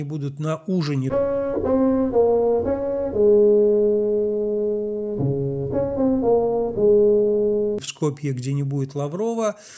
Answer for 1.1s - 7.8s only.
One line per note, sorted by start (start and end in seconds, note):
1.10 1.58 C#4
1.64 2.12 C4
2.12 2.63 A#3
2.65 3.13 C#4
3.13 5.18 G#3
5.19 5.70 C#3
5.72 5.96 C#4
5.96 6.22 C4
6.22 6.73 A#3
6.76 7.78 G#3